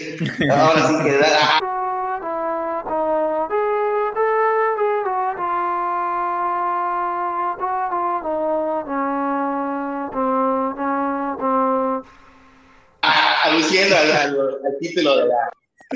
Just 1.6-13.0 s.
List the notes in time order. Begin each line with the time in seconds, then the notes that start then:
1.60 F#4
2.21 E4
2.88 D#4
3.49 G#4
4.15 A4
4.76 G#4
5.04 F#4
5.36 F4
7.59 F#4
7.90 F4
8.22 D#4
8.85 C#4
10.13 C4
10.75 C#4
11.40 C4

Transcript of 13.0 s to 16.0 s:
aluciendo al, al, al, título de la...